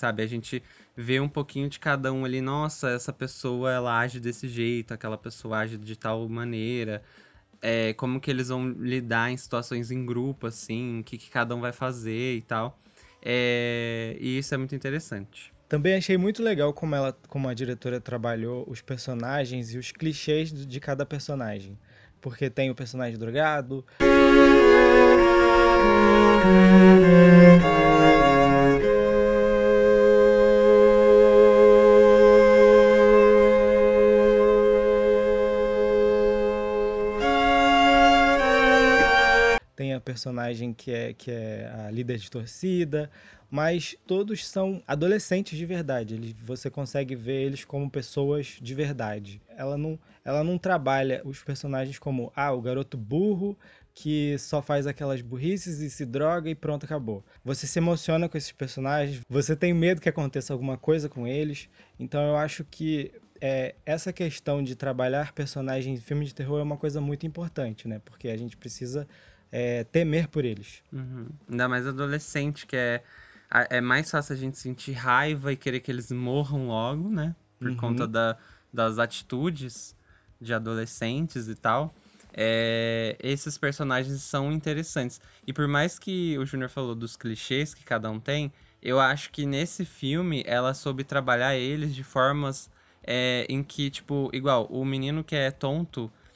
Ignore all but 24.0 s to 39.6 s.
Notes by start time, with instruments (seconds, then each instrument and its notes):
24.00 cello C#4, viola F4, violin G#4 C#5
24.58 cello B3
25.17 cello A#3, violin A#4
25.81 cello G#3
26.40 cello F#3, viola F#4
27.00 cello F3, violin C5
27.60 cello D#3, viola G#4, violin C#5 F5
28.19 cello C#3
28.79 cello G#3, violin C5 D#5
37.19 cello C#4, violin C#5 F5
38.38 cello C4, viola A#4, violin G5
39.01 cello A#3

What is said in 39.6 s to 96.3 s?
tem a personagem que é, que é a líder de torcida, mas todos são adolescentes de verdade. Eles, você consegue ver eles como pessoas de verdade. Ela não, ela não trabalha os personagens como ah, o garoto burro que só faz aquelas burrices e se droga e pronto, acabou. Você se emociona com esses personagens, você tem medo que aconteça alguma coisa com eles. Então eu acho que é, essa questão de trabalhar personagens em filme de terror é uma coisa muito importante, né? Porque a gente precisa é, temer por eles. Uhum. Ainda mais adolescente, que é, é mais fácil a gente sentir raiva e querer que eles morram logo, né? Por uhum. conta da, das atitudes de adolescentes e tal. É, esses personagens são interessantes. E por mais que o Júnior falou dos clichês que cada um tem, eu acho que nesse filme ela soube trabalhar eles de formas é, em que, tipo, igual, o menino que é tonto,